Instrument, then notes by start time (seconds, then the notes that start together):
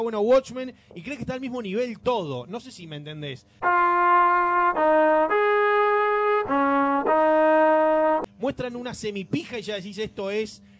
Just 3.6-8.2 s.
trombone
3.63 F4
4.75 D#4
5.29 G#4
6.47 C#4
7.07 D#4